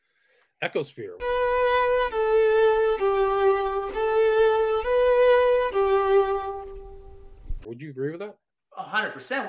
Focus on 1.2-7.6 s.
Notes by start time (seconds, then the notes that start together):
1.20 B4
2.10 A4
2.99 G4
3.94 A4
4.84 B4
5.71 G4